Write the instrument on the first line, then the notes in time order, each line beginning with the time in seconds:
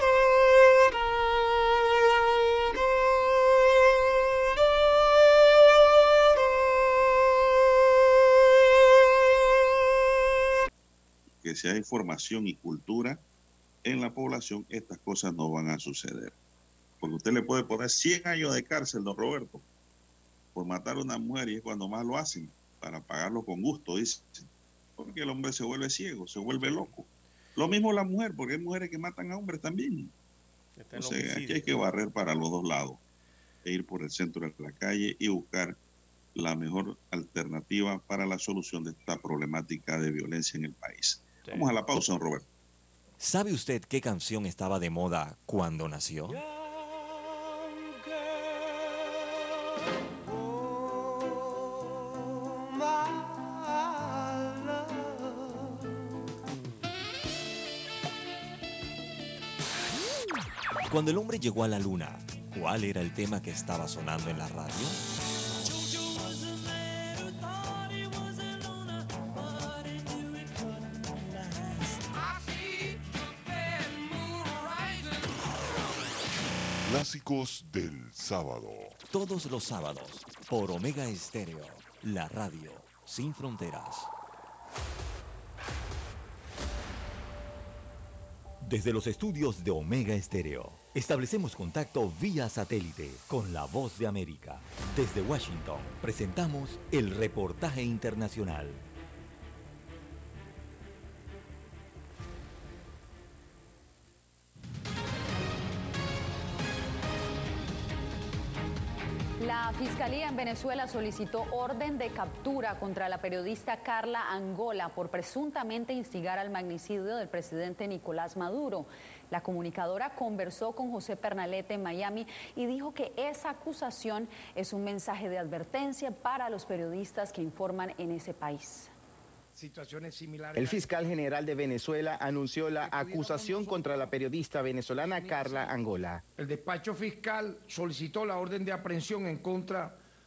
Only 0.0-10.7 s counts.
violin
0.00 C5
0.91 A#4
2.75 C5
4.56 D5
6.36 C5